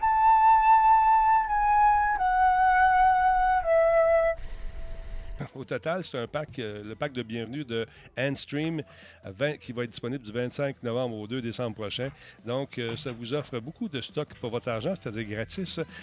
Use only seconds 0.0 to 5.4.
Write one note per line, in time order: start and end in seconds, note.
0.00 1.46 A5
1.46 2.17 G#5
2.17 3.63 F#5
3.63 4.36 E5